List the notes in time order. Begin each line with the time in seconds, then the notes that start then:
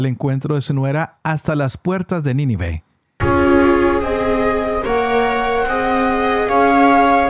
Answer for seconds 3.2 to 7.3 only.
3.20 C#4 F4 G#4 C#5
4.01 C4 G#4 D#5
4.84 A#3 A#4 C#5 F#5
5.65 C4 G#4 D#5
6.48 C#4 C#5 F5